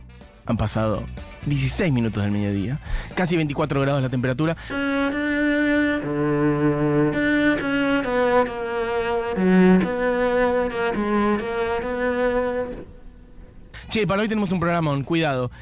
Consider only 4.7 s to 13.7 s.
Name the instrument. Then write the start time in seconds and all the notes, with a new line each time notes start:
cello
4.70 C#4
5.12 D4
6.03 D3
7.13 D4
7.60 C#4
8.04 B3
8.46 A#3
9.35 F#3
9.83 B3
10.70 A#3
10.95 G#3
11.39 A#3
11.82 B3